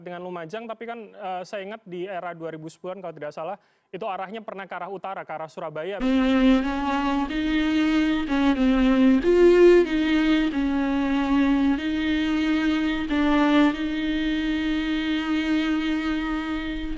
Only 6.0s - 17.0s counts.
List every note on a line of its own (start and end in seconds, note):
6.00 6.63 C4
6.63 7.27 C#4
7.29 8.26 D#4
8.28 8.55 C#4
8.55 9.20 C4
9.23 9.85 F4
9.85 10.50 D#4
10.52 11.77 C#4
11.77 13.06 D#4
13.09 13.73 D4
13.73 16.96 D#4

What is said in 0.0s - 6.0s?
dengan Lumajang tapi kan uh, saya ingat di era 2010-an kalau tidak salah itu arahnya pernah ke arah utara ke arah Surabaya